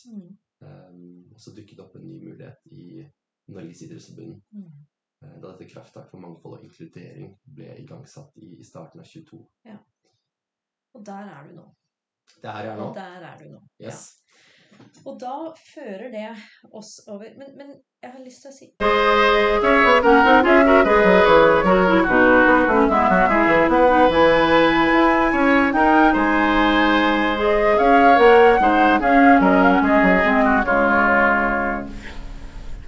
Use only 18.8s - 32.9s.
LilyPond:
<<
  \new Staff \with { instrumentName = "flute" } { \time 4/4 \tempo 4 = 147 dis''2 e''4 fis''4 | e''4 dis''4 cis''2 | b'2 e''2 | fis''4 gis''2.~ |
gis''4 g''4 gis''2~ | gis''4 dis''4 f''4 fis''4~ | fis''4 f''4 dis''8 f''16 fis''16 dis''4~ | dis''4 cis''2. | }
  \new Staff \with { instrumentName = "oboe" } { \time 4/4 c''2 cis''4 ais'4 | gis'8 ais'8 b'2 ais'4 | fis'2 e'8 fis'8 gis'4 | b'1 |
cis''4 ais'4 c''2~ | c''2 cis''2 | c''4 gis'4 ais'4 gis'4~ | gis'8 fis'8 f'2. | }
  \new Staff \with { instrumentName = "clarinet" } { \time 4/4 gis'2. cis'8 dis'8 | f'8 fis'8 gis'2 fis'8 e'8 | dis'4. cis'8 b4 e'4~ | e'8 dis'8 e'2.~ |
e'4 dis'2.~ | dis'4 gis'2 ais'4 | dis'4 cis'2. | c'4 gis2. | }
  \new Staff \with { instrumentName = "bassoon" } { \time 4/4 gis2 cis'8 b8 ais8 c'8 | cis'4 gis8 fis8 e4 fis4 | b,4 b8 a8 gis8 fis8 gis8 e8 | b4 e2 e'4 |
cis'4 dis'4 gis2~ | gis2 cis'4 ais4 | gis4 cis'4 fis4 gis8 fis8 | gis4 cis2. | }
>>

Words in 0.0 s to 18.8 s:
Mm. Um, og så dukket det opp en ny mulighet i Norges idrettsforbund. Mm. uh, Da dette Krafttak for mangfold og inkludering ble igangsatt i, i starten av 22. Og der er du nå. Der er nå. Og der er du nå. Yes. Og da fører det oss over Men, men jeg har lyst til å si